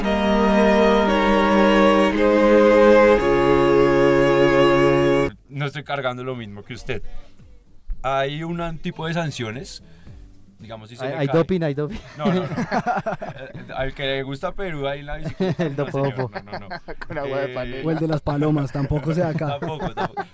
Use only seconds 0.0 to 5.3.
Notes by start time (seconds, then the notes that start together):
0.00 G3 A#3 A#4 D#5
1.07 D#4 C#5
2.11 G#3 G#4 C5
3.18 C#3 F4 C#5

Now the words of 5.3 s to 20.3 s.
no estoy cargando lo mismo que usted. Hay un tipo de sanciones, digamos si se hay le hay cae- doping, hay doping. no, no, no. Al que le gusta Perú ahí en la bicicleta. El no, señor, no, no, no. Con agua de Eh, panela. O el de las palomas, tampoco se da acá. Tampoco, tampoco.